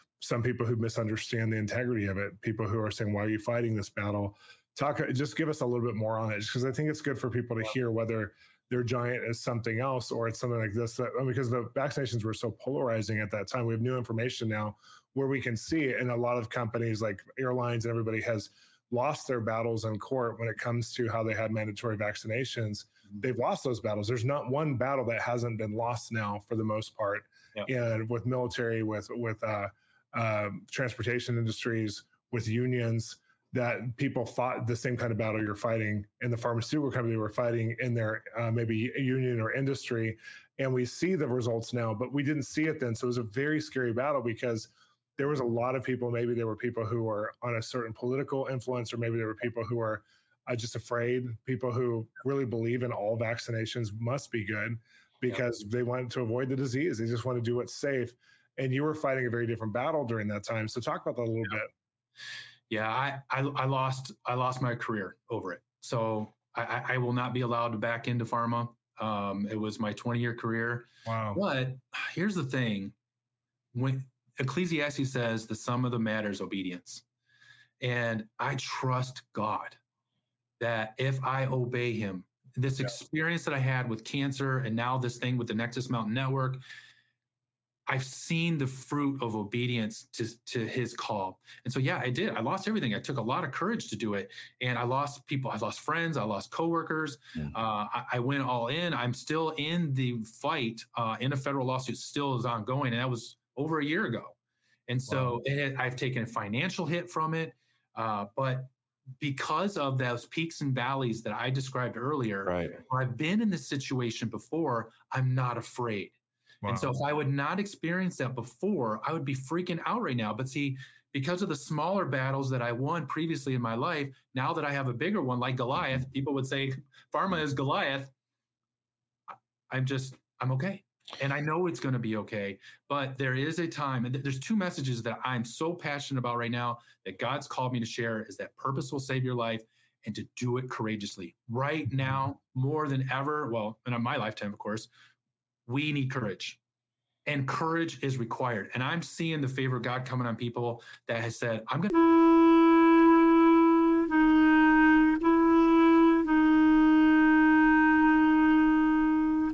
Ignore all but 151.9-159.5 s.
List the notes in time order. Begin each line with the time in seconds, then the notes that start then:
151.90 E4
154.07 D#4
155.20 E4
156.24 D#4